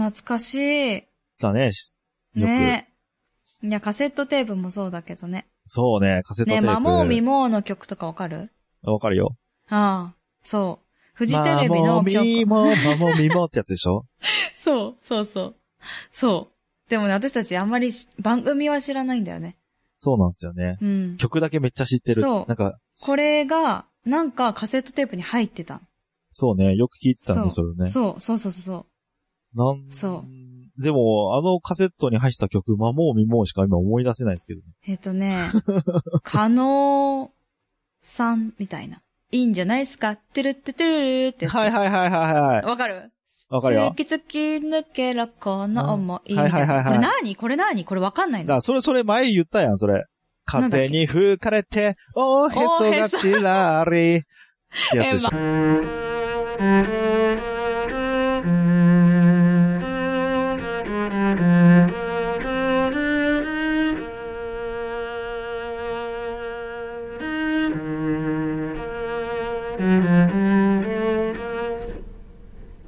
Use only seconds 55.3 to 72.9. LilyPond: \new Staff \with { instrumentName = "cello" } { \time 4/4 \tempo 4 = 116 dis4 ais4. g8 a4 | ais4 c'4 f2~ | f8. c'4. ais8 gis8 g8 f16~ | f8. ais4 c'4 d'4 dis'16~ |
dis'8. ais2.~ ais16~ | ais2. dis'4 | dis2 ais2 | fis8 f8 g4 a4 ais4 | }